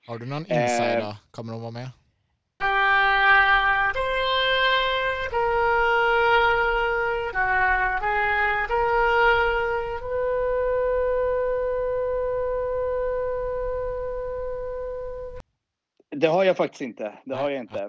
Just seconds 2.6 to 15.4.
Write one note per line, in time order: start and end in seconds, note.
2.60 3.94 G4
3.94 5.29 C5
5.32 7.33 A#4
7.33 8.00 F#4
8.00 8.68 G#4
8.69 10.01 A#4
10.01 15.40 B4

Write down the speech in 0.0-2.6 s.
Har du någon insider? Eh, Kommer de vara med?